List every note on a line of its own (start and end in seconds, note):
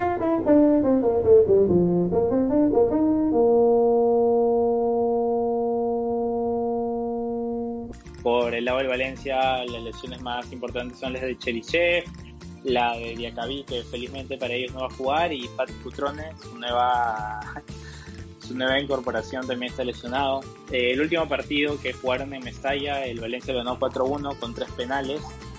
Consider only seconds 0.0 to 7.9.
0.00 0.19 F4
0.20 0.41 E4
0.45 0.83 D4
0.83 1.02 C4
1.02 1.23 A#3
1.23 1.44 A3
1.47 1.68 G3
1.68 2.10 F3
2.12 2.30 A#3
2.30 2.49 C4
2.49 2.70 D4
2.73 2.90 A#3
2.90 3.32 D#4
3.32 7.90 A#3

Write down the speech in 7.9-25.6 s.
Por el lado del Valencia, las lesiones más importantes son las de Cherichev, la de Diacabí, que felizmente para ellos no va a jugar, y Pat Cutrone, su nueva, su nueva incorporación también está lesionado. Eh, el último partido que jugaron en Mestalla, el Valencia ganó 4-1 con tres penales.